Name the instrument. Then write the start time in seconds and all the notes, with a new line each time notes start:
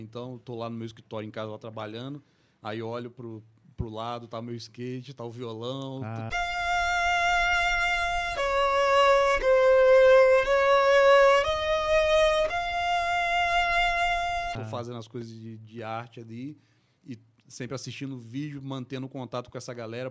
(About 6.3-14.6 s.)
violin
6.31 F5
8.36 C#5
9.41 C5
10.45 C#5
11.44 D#5
12.49 F5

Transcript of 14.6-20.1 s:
tô, fazendo as coisas de, de arte ali, sempre assistindo vídeo, mantendo contato com essa galera.